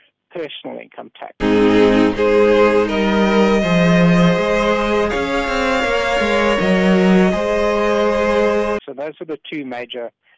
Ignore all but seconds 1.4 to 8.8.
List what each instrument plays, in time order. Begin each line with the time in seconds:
1.40 cello G#2, viola C4, violin D#4 G#4
2.12 cello G#3, viola D#4, violin G#4 C5
2.87 cello G3, violin A#4 D#5
3.61 cello F3, viola G#4, violin C5
4.37 cello G#3
5.09 cello C#4, violin C#5 F5
5.47 cello C4
5.81 cello A#3, viola A#4
6.20 cello G#3
6.58 cello F#3, violin D#5
7.31 cello G#3, viola G#4, violin C5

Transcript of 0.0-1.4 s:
personal income tax.